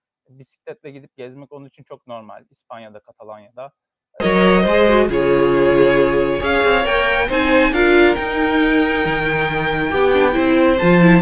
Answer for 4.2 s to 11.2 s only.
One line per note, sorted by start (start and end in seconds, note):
4.20 4.66 F#3
4.20 4.64 A#4
4.20 4.61 C#5
4.20 5.08 D#5
4.61 5.08 G#3
4.61 5.05 C5
4.68 4.88 G#4
4.88 5.09 F#4
5.08 6.39 C#3
5.08 6.40 F4
5.08 6.39 G#4
5.08 6.43 C#5
6.39 6.63 C#4
6.39 6.83 G#4
6.39 7.26 C#5
6.39 6.85 F5
6.63 6.85 C4
6.84 7.28 A#3
6.84 7.28 A#4
6.84 7.29 G5
7.28 7.71 C4
7.28 7.73 D#4
7.28 7.71 C5
7.28 7.73 G#5
7.71 8.15 D4
7.71 8.16 F4
7.71 9.90 A#4
7.71 8.14 F5
8.14 9.90 D#4
8.14 9.05 D#4
8.14 10.77 G5
9.05 9.92 D#3
9.90 10.36 B3
9.90 10.12 G4
9.90 10.34 G4
10.13 10.32 D4
10.32 10.80 C4
10.32 10.75 E4
10.32 11.21 C5
10.78 11.22 F3
10.78 11.01 F4
10.78 11.22 A5
11.01 11.22 E4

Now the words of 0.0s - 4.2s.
Bisikletle gidip gezmek onun için çok normal. İspanya'da, Katalanya'da.